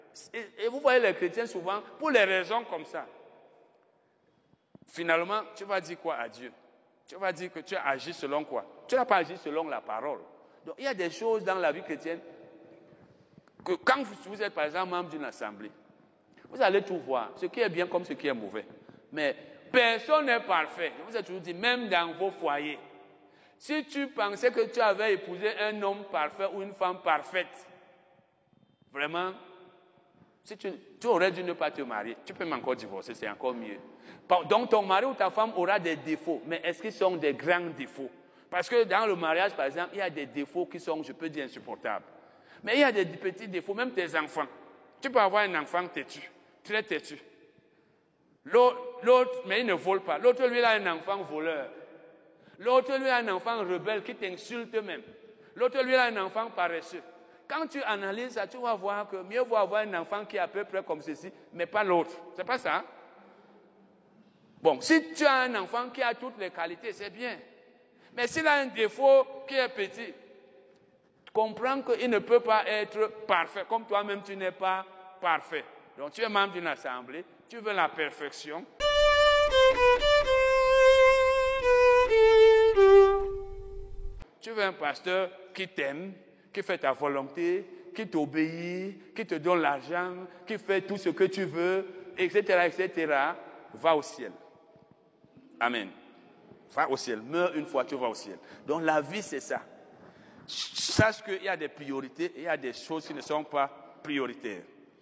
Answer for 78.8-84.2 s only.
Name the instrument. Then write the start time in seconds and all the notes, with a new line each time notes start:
violin
78.80 D5
79.50 C5
79.75 B4
80.00 D5
80.25 C5
81.62 B4
82.09 A4
82.74 G4